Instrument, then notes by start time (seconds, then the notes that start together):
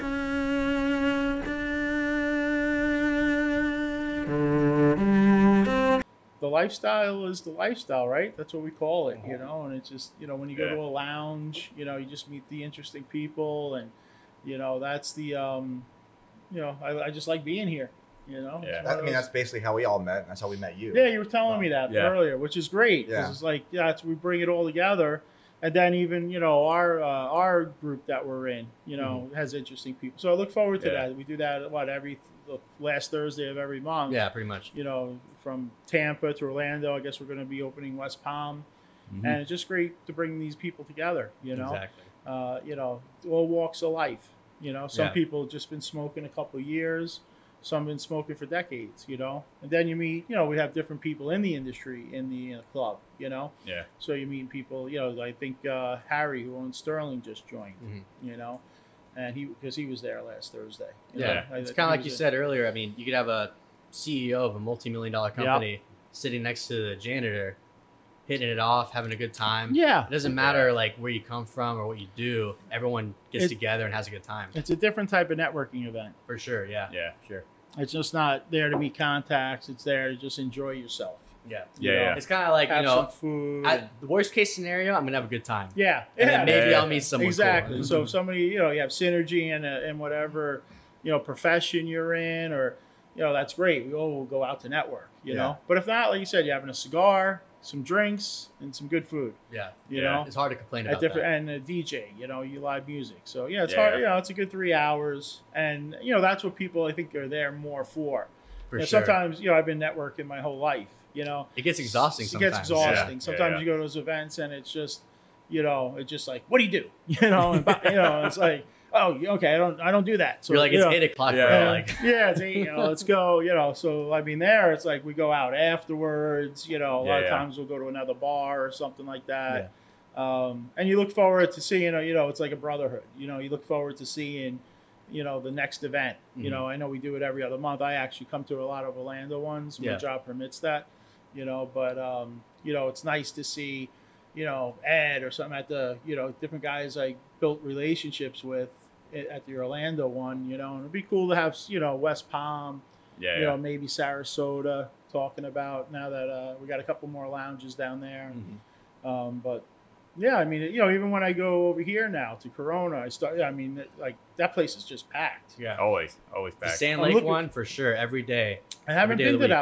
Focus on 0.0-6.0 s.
cello
0.00 C#4
1.45 D4
4.26 D3
4.97 G3
5.65 C4